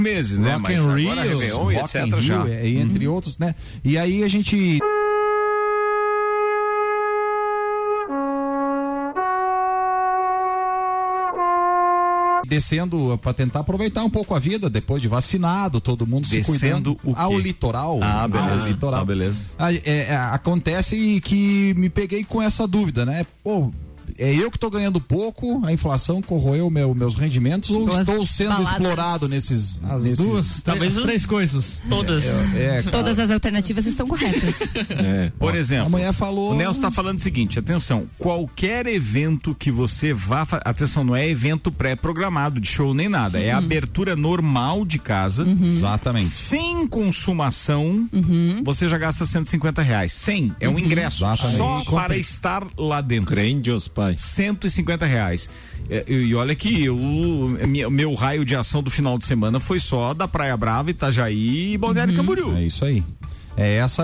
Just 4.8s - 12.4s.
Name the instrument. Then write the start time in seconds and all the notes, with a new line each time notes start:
trombone
4.80 G#4
8.07 C#4
9.15 F#4
11.34 F4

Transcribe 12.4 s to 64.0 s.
descendo pra tentar aproveitar um pouco a vida depois de vacinado, todo mundo se Descendo cuidando o quê? ao litoral. Ah, beleza. Ao litoral. Ah, beleza. Ah, é, é, acontece que me peguei com essa dúvida, né? Pô, é eu que estou ganhando pouco, a inflação corroeu meu, meus rendimentos ou Duas estou sendo baladas. explorado nesses. As nesses duas, Talvez três, os- três coisas. Todas. É, Todas as alternativas estão corretas. É. Por exemplo, a mulher falou. o Nelson está falando o seguinte, atenção, qualquer evento que você vá, fa- atenção, não é evento pré-programado de show nem nada, Uhum. é abertura normal de casa, Exatamente. sem consumação, Uhum. você já gasta 150 reais. 100 é um ingresso Exatamente. só Compre. para estar lá dentro. Grandios, pai. 150 reais. É, E, olha que eu, minha- meu raio de ação do final de semana foi só da Praia Brava, Itajaí e Balneário Camboriú. É isso aí. É essa